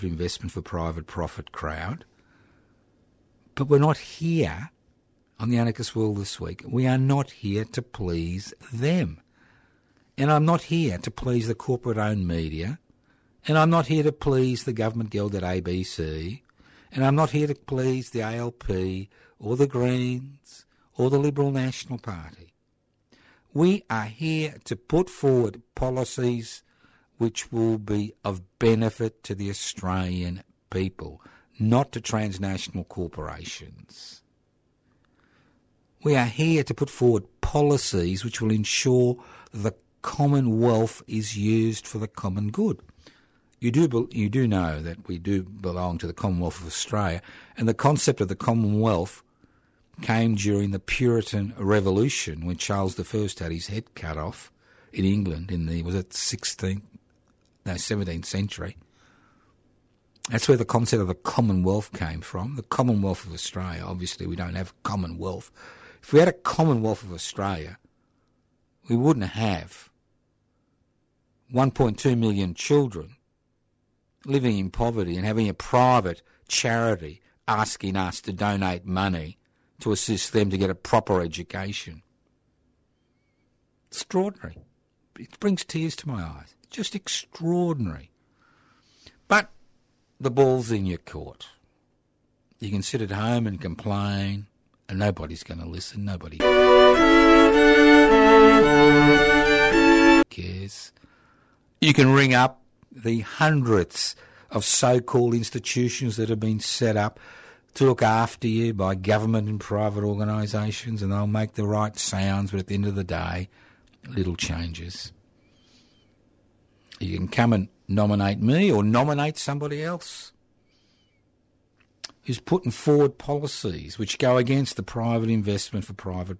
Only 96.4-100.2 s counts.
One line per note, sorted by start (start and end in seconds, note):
96.40 96.96 B3
96.40 96.95 F#4
96.40 96.98 B4
96.40 96.94 D5
96.94 97.53 C#4
96.94 97.50 E4
96.94 100.23 A4
96.94 97.49 E5
97.53 98.08 D4
97.53 98.07 D4
97.53 98.08 F#5
98.07 98.61 A3
98.07 98.61 C#4
98.07 98.62 E5
98.61 99.16 D3
98.61 99.71 D4
98.61 99.44 F#5
99.16 99.71 D4
99.44 99.72 G5
99.71 100.23 C#4
99.71 100.23 E4
99.71 100.23 A5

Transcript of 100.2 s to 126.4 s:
cares. You can ring up the hundreds of so called institutions that have been set up to look after you by government and private organisations, and they'll make the right sounds, but at the end of the day, little changes. You can come and nominate me or nominate somebody else who's putting forward policies which go against the private investment for private